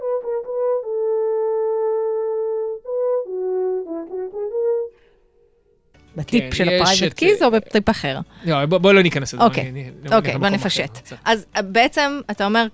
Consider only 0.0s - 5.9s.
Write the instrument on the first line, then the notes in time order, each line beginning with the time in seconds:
horn
0.00 B4
0.23 A#4
0.44 B4
0.83 A4
2.84 B4
3.25 F#4
3.85 E4
4.09 F#4
4.33 G#4
4.50 A#4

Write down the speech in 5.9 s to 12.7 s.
בטיפ כן, של ה private את- keys או בטיפ אחר? לא, בוא, בוא לא ניכנס לזה. אוקיי, אוקיי, בוא נפשט. אחר. אז בעצם אתה אומר,